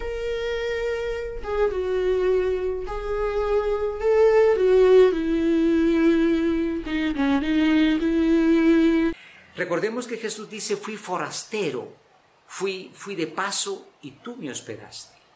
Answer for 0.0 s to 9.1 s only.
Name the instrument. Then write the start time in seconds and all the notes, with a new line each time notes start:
viola
0.00 A#4
1.43 G#4
1.71 F#4
2.86 G#4
4.00 A4
4.56 F#4
5.12 E4
6.86 D#4
7.15 C#4
7.41 D#4
8.00 E4